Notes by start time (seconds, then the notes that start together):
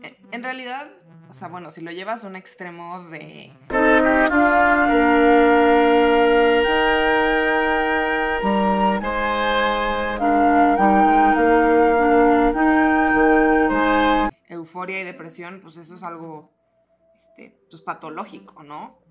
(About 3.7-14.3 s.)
3.70 C4 D#4 A4 D#5
4.03 G4
4.29 D4 F4 F5
4.88 A#3 A#4
6.63 D#4 G5
8.40 G3 A#5
8.99 G#3 C5 G#5
10.18 D4 A#4 F5
10.76 G3 D#4 G5
11.04 G#3
11.35 A#3 F5
11.97 D4
12.53 D#4 G5
13.13 D#3
13.68 G#3 C5 G#5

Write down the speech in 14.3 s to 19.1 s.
euforia y depresión, pues eso es algo este, pues patológico, ¿no?